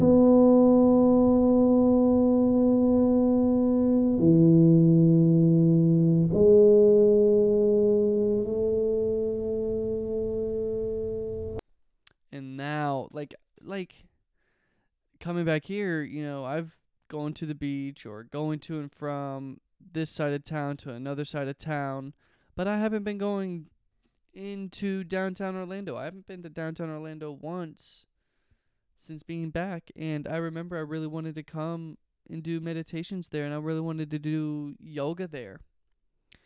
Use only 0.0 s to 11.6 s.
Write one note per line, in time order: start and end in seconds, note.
0.00 4.18 B3
4.18 6.29 E3
6.33 8.44 G#3
8.44 11.59 A3